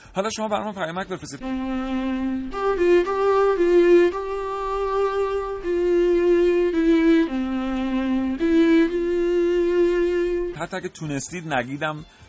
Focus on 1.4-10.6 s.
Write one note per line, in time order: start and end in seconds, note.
1.40 2.50 C4
2.52 2.77 G4
2.77 3.04 F4
3.05 3.57 G4
3.57 4.11 F4
4.11 5.61 G4
5.63 6.73 F4
6.73 7.27 E4
7.27 8.36 C4
8.40 8.89 E4
8.89 10.52 F4